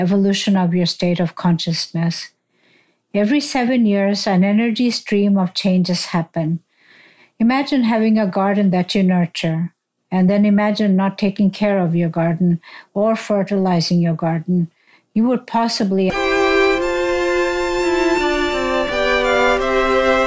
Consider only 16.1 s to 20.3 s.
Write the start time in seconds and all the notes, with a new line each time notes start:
16.10 E4 G4 C5 G5
16.77 F4 A5
17.82 E4
18.18 D4 D5
18.52 C4
18.89 B3 G4 G5
19.24 F5
19.59 C4 C5 E5